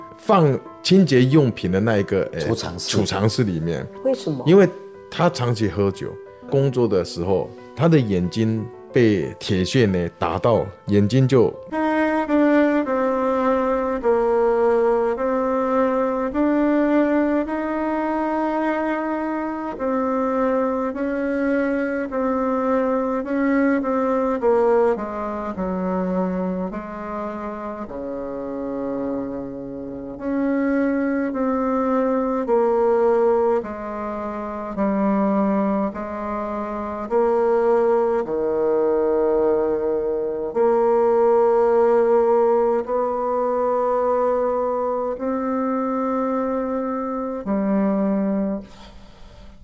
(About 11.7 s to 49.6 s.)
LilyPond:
\new Staff \with { instrumentName = "bassoon" } { \time 4/4 \tempo 4 = 52 dis'8 d'8 c'4 ais4 c'4 | d'4 dis'2 c'4 | cis'4 c'4 cis'8 c'8 ais8 gis8 | fis4 gis4 cis2 |
cis'4 c'4 ais4 gis4 | g4 gis4 ais4 dis4~ | dis4 ais2 b4~ | b4 c'2 g4 | }